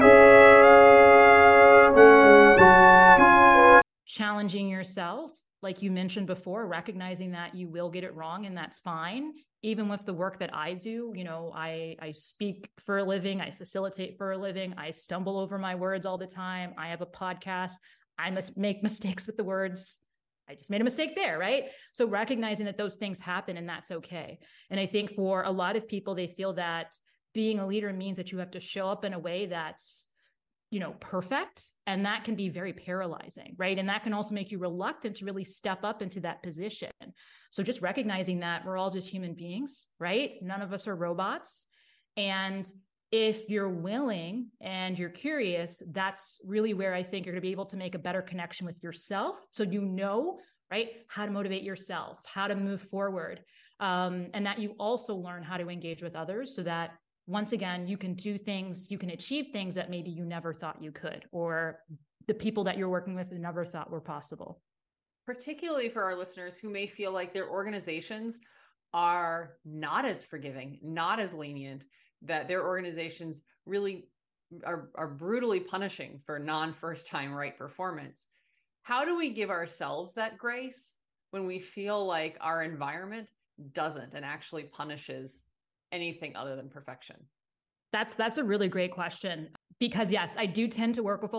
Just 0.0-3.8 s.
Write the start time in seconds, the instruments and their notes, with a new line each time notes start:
0.00 tuba C#4, trombone G#4, horn C#5, trumpet E5
0.62 trumpet F5
1.93 tuba A3, trombone C#4, trumpet F#5
2.23 tuba G#3
2.57 tuba F#3, trombone F#4, trumpet A5
3.17 tuba C#4, trombone F4, trumpet G#5
3.54 horn B4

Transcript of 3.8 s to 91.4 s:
challenging yourself. Like you mentioned before recognizing that you will get it wrong and that's fine even with the work that I do, you know, I I speak for a living, I facilitate for a living, I stumble over my words all the time. I have a podcast. I must make mistakes with the words. I just made a mistake there, right? So recognizing that those things happen and that's okay. And I think for a lot of people they feel that being a leader means that you have to show up in a way that's you know perfect and that can be very paralyzing right? And that can also make you reluctant to really step up into that position. So just recognizing that we're all just human beings right? None of us are robots. And if you're willing and you're curious that's really where i think you're going to be able to make a better connection with yourself. So you know right how to motivate yourself how to move forward um, and that you also learn how to engage with others so that once again, you can do things, you can achieve things that maybe you never thought you could, or the people that you're working with never thought were possible. Particularly for our listeners who may feel like their organizations are not as forgiving, not as lenient, that their organizations really are, are brutally punishing for non first time right performance. How do we give ourselves that grace when we feel like our environment doesn't and actually punishes anything other than perfection? That's that's a really great question because yes, I do tend to work with a